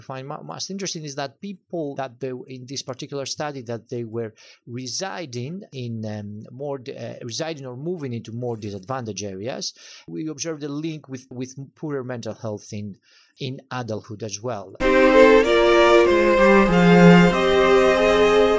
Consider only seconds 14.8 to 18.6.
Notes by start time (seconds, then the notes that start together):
14.80 C4 D#4 G4 C5
15.13 A4
15.41 A#3 F4 A#4 D5
16.05 G#3 C5
16.37 G3 G4
16.66 F3 G#4 F5
17.30 C4 G4 D#5
17.95 G#4